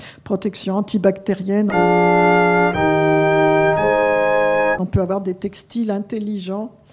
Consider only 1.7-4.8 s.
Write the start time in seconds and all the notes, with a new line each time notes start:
1.70 F3 D4 G#4 F5
2.73 D#3 D#4 G4 G5
3.76 G#3 C5 G#5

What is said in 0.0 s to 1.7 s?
protection antibactérienne.